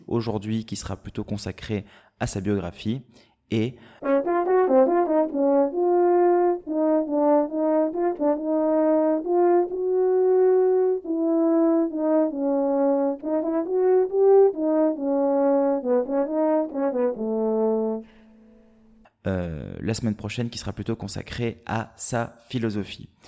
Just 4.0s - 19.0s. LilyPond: \new Staff \with { instrumentName = "horn" } { \time 4/4 \tempo 4 = 137 cis'8 f'8 fis'8 c'8 f'8 dis'8 cis'4 | f'2 dis'4 d'4 | dis'4 f'8 d'8 dis'2 | f'4 fis'2. |
e'2 dis'4 cis'4~ | cis'4 dis'8 e'8 fis'4 g'4 | dis'4 cis'2 b8 cis'8 | dis'4 cis'8 b8 a2 | }